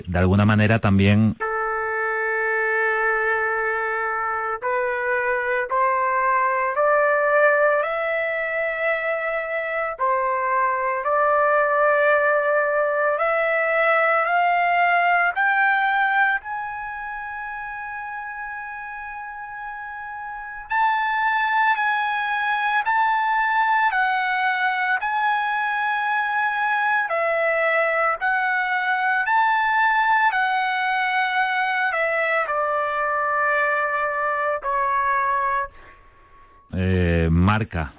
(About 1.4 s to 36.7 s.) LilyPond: \new Staff \with { instrumentName = "trumpet" } { \time 4/4 \tempo 4 = 56 a'2. b'4 | c''4 d''4 e''2 | c''4 d''2 e''4 | f''4 g''4 gis''2~ |
gis''2 a''4 gis''4 | a''4 fis''4 gis''2 | e''4 fis''4 a''4 fis''4~ | fis''8 e''8 d''2 cis''4 | }